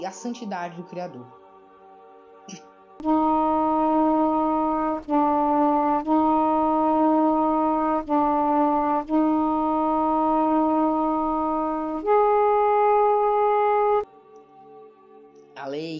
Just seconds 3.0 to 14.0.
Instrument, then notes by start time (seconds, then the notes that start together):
saxophone
3.00 D#4
5.05 D4
6.02 D#4
8.03 D4
9.05 D#4
12.03 G#4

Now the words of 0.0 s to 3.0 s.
à santidade do Criador.